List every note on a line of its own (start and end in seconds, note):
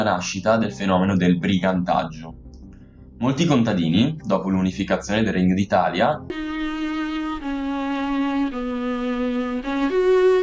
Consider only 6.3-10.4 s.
6.30 7.40 D#4
7.41 8.51 C#4
8.51 9.61 B3
9.63 9.90 C#4
9.90 10.43 F#4